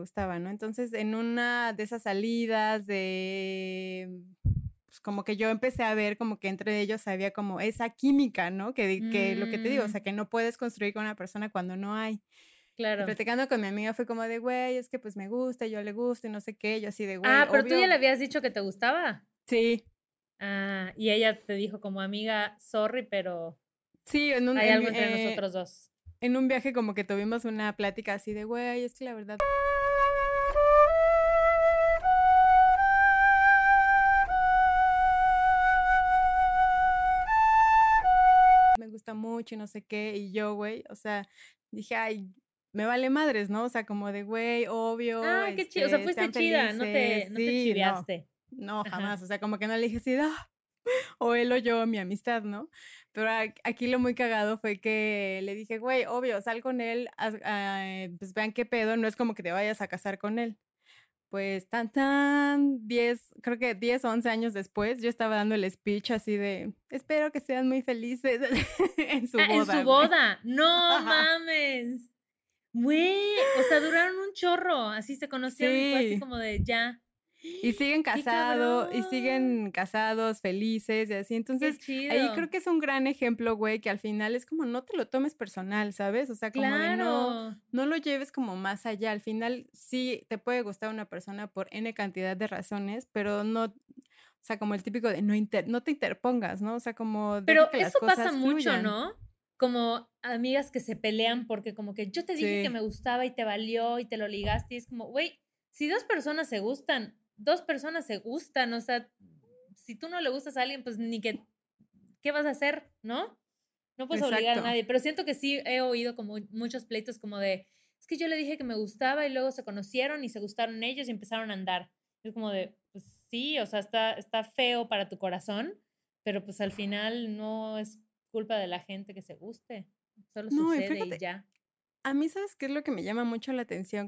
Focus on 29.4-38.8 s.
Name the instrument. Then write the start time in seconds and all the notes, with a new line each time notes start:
flute
29.40 C#5
30.54 D5
30.86 E5
32.01 F#5
32.76 G5
34.27 F#5
37.26 A5
38.01 F#5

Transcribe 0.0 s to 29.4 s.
gustaba, ¿no? Entonces, en una de esas salidas de pues como que yo empecé a ver como que entre ellos había como esa química, ¿no? Que, que lo que te digo, o mm. sea, que no puedes construir con una persona cuando no hay. Claro. platicando con mi amiga fue como de, güey, es que pues me gusta, yo le gusto y no sé qué, yo así de, güey. Ah, pero tú ya le habías dicho que te gustaba. Sí. Ah, y ella te dijo como amiga, sorry, pero Sí, en un, hay en- algo entre eh, nosotros dos. en un viaje como que tuvimos una plática así de, güey, es que la verdad